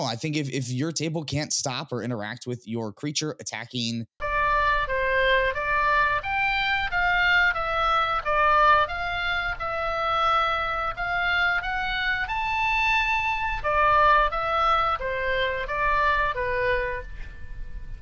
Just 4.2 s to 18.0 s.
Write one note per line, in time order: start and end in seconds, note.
4.20 4.87 D5
4.87 5.54 C5
5.54 6.21 D5
6.23 6.90 G5
6.90 7.54 F5
7.54 8.21 E5
8.24 8.87 D5
8.87 9.55 F5
9.59 10.94 E5
10.96 11.62 F5
11.62 12.27 F#5
12.27 13.62 A5
13.63 14.30 D5
14.31 14.98 E5
15.00 15.67 C5
15.67 16.34 D5
16.34 17.02 B4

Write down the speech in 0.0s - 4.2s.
I think if, if your table can't stop or interact with your creature attacking